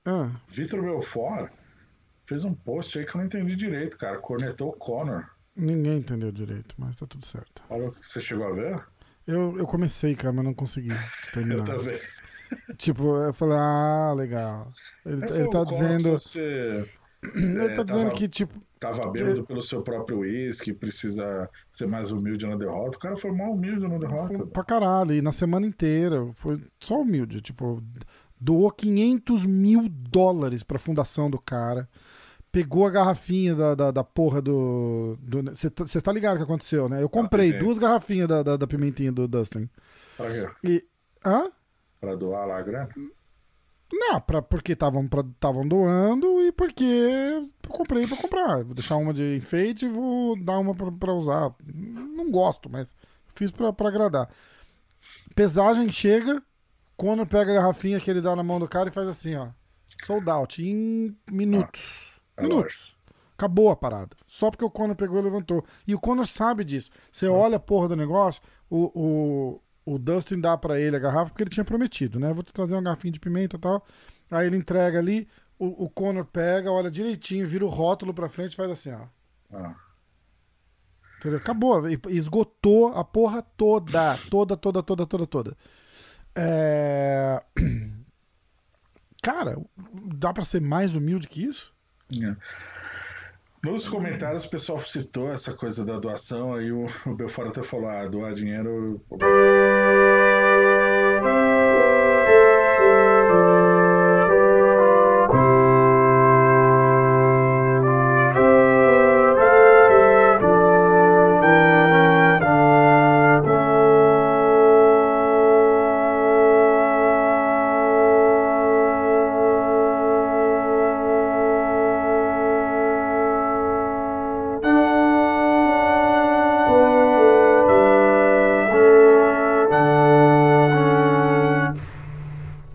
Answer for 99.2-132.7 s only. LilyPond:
<<
  \new Staff \with { instrumentName = "trumpet" } { \time 4/4 \tempo 4 = 59 d''2 e''2 | d''2 c''2~ | c''8 d''8 e''4 f''8 e''8 d''4 | g''4 f''4 e''2~ |
e''1~ | e''1~ | e''4 fis''2. | e''2 fis''2 | }
  \new Staff \with { instrumentName = "horn" } { \time 4/4 b'2 c''2~ | c''4 b'4 g'2~ | g'4 c''2 a'4 | ais'4 a'2.~ |
a'1~ | a'1~ | a'2. b'4~ | b'4 a'2. | }
  \new Staff \with { instrumentName = "trombone" } { \time 4/4 g'2. a'4~ | a'4 g'8 f'8 e'2~ | e'8 f'8 g'4 a'4 d'4~ | d'8 cis'8 d'4 cis'2~ |
cis'1~ | cis'1~ | cis'4 d'2.~ | d'4 cis'4 d'4 cis'4 | }
  \new Staff \with { instrumentName = "tuba" } { \time 4/4 g2 c'8 b8 a8 g8 | f4 g4 c2~ | c4 c'8 b8 a8 g8 f4 | e4 d4 a2~ |
a1~ | a1~ | a4 d'4 cis'4 b8 a8 | g4 a4 d2 | }
>>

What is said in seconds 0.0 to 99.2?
Ah, Vitor Belfort fez um post aí que eu não entendi direito, cara. Cornetou o Conor. ninguém entendeu direito, mas tá tudo certo. Olha, você chegou a ver? Eu, eu comecei, cara, mas não consegui terminar. Eu também. Tipo, eu falei, ah, legal. Ele, Mas ele tá dizendo. ser- Ele é, tá dizendo tava- que, tipo, Tava bêbado pelo seu próprio uísque, precisa ser mais humilde na derrota. O cara foi mal humilde na derrota. Foi pra caralho. E na semana inteira foi só humilde. Tipo, doou 500 mil dólares pra fundação do cara. Pegou a garrafinha da, da, da porra do. Você tá ligado o que aconteceu, né? Eu comprei peguei. duas garrafinhas da, da, da pimentinha do Dustin. Pra quê? E. Hã? Pra doar lá a grana? Não, pra, porque estavam doando e porque eu comprei pra comprar. Vou deixar uma de enfeite e vou dar uma pra, pra usar. Não gosto, mas fiz pra, pra agradar. Pesagem chega, quando pega a garrafinha que ele dá na mão do cara e faz assim, ó. Sold out em minutos. É minutos. Acabou a parada. Só porque o Conor pegou e levantou. E o Conor sabe disso. Você olha a porra do negócio, o, o, o Dustin dá pra ele a garrafa porque ele tinha prometido, né? Vou te trazer uma garrafinha de pimenta e tal. Aí ele entrega ali, o, o Conor pega, olha direitinho, vira o rótulo pra frente e faz assim, ó. Ah. Entendeu? Acabou. Esgotou a porra toda. Toda, toda, toda, toda, toda. É... Cara, dá pra ser mais humilde que isso? É. Nos comentários o pessoal citou essa coisa da doação, aí o, o Belfort até falou, ah, doar dinheiro